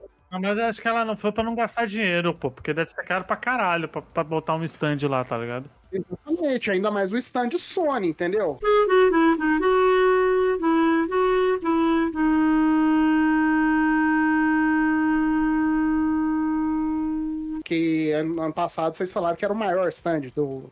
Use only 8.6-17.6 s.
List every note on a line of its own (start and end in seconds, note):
8.62 8.87 G#4
8.87 9.10 F#4
9.10 9.35 E4
9.37 9.59 D#4
9.59 10.58 F#4
10.58 11.08 E4
11.08 11.58 F#4
11.62 12.11 E4
12.11 17.61 D#4